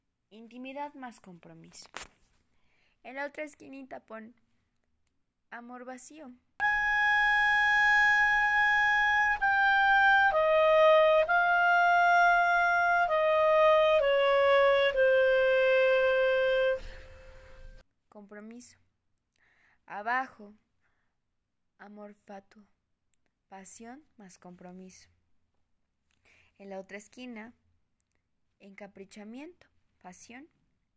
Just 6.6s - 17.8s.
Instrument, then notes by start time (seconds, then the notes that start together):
clarinet
6.60 G#5
9.40 G5
10.32 D#5
11.27 F5
13.08 D#5
14.00 C#5
14.93 C5